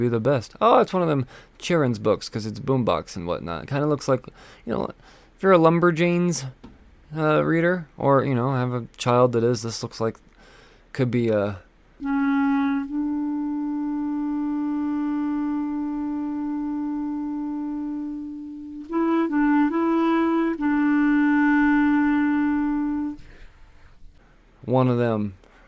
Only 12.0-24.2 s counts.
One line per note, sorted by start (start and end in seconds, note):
12.00 12.85 C#4
12.85 18.85 D4
18.89 19.28 E4
19.28 19.69 D4
19.69 20.55 E4
20.58 23.15 D4